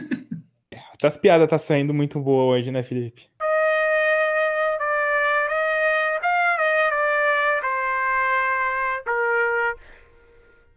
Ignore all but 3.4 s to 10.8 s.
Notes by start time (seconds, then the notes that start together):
3.40 D#5
4.79 D5
5.48 D#5
6.22 F5
6.57 D#5
6.90 D5
7.62 C5
9.06 A#4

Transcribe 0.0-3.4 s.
As piadas tá saindo muito boa hoje, né, Felipe?